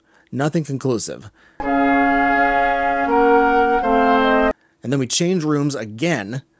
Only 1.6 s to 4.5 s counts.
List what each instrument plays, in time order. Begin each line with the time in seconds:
1.60 bassoon C#3, clarinet C#4, oboe G#4, flute F5
2.33 bassoon C#4
3.06 bassoon A#3, oboe A#4, flute F#5
3.82 bassoon A3, clarinet C4, oboe C5, flute F5
4.20 flute D#5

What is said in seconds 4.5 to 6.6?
And then we change rooms again